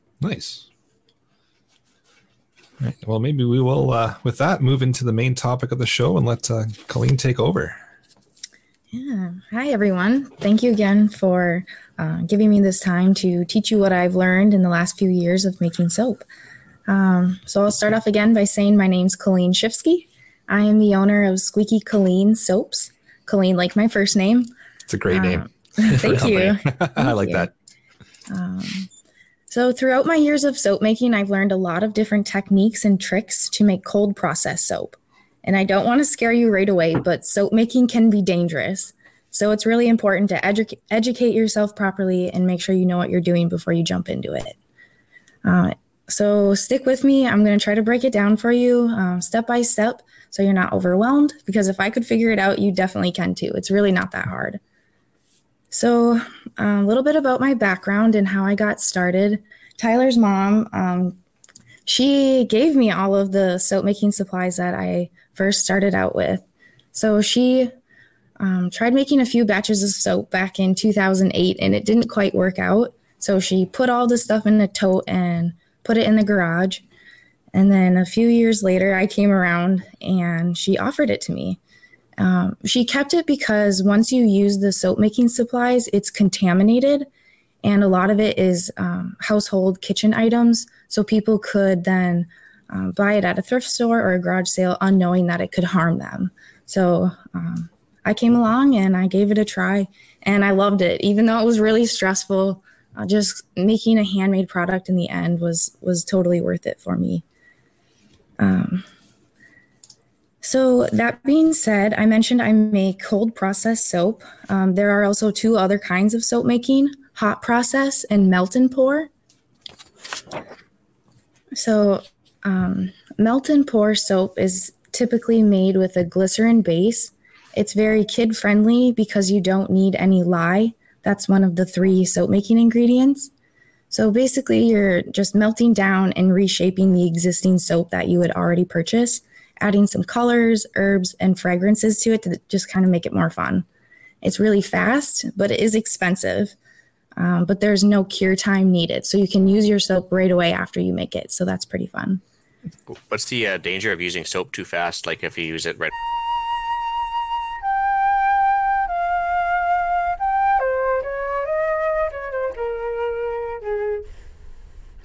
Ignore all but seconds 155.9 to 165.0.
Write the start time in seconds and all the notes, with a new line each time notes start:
155.90 A#5
157.61 G5
158.87 F5
160.19 G5
160.59 C5
161.02 C#5
161.45 D#5
162.11 C#5
162.31 C5
162.55 A#4
163.61 G#4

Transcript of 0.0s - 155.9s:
Nice. All right. Well, maybe we will, uh, with that, move into the main topic of the show and let uh, Colleen take over. Yeah. Hi, everyone. Thank you again for uh, giving me this time to teach you what I've learned in the last few years of making soap. Um, so I'll start off again by saying my name's Colleen Shifsky. I am the owner of Squeaky Colleen Soaps. Colleen, like my first name. It's a great Uh, name. Thank you. I like you. that. Um, so, throughout my years of soap making, I've learned a lot of different techniques and tricks to make cold process soap. And I don't want to scare you right away, but soap making can be dangerous. So, it's really important to edu- educate yourself properly and make sure you know what you're doing before you jump into it. Uh, so stick with me. I'm going to try to break it down for you um, step by step so you're not overwhelmed. Because if I could figure it out, you definitely can too. It's really not that hard. So, uh, a little bit about my background and how I got started. Tyler's mom, um, she gave me all of the soap making supplies that I first started out with. So, she um, tried making a few batches of soap back in 2008 and it didn't quite work out. So, she put all the stuff in a tote and put it in the garage. And then a few years later, I came around and she offered it to me. Um, she kept it because once you use the soap making supplies, it's contaminated. And a lot of it is um, household kitchen items. So people could then um, buy it at a thrift store or a garage sale unknowing that it could harm them. So um, I came along and I gave it a try and I loved it. Even though it was really stressful, uh, just making a handmade product in the end was was totally worth it for me. Um, so that being said, I mentioned I make cold process soap. Um, there are also two other kinds of soap making: hot process and melt and pour. So um, melt and pour soap is typically made with a glycerin base. It's very kid friendly because you don't need any lye that's one of the three soap making ingredients. So basically, you're just melting down and reshaping the existing soap that you had already purchased, adding some colors, herbs, and fragrances to it to just kind of make it more fun. It's really fast, but it is expensive. Um, but there's no cure time needed. So you can use your soap right away after you make it. So that's pretty fun. What's the uh, danger of using soap too fast, like if you use it right